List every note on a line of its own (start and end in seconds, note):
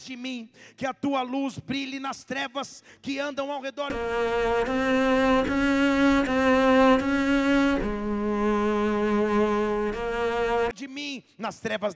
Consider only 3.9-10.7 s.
3.90 4.66 A#3
4.66 5.44 C4
5.47 6.25 C#4
6.26 7.00 C4
7.00 7.77 C#4
7.82 9.93 G#3
9.93 10.71 A#3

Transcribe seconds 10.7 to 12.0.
de mim, nas trevas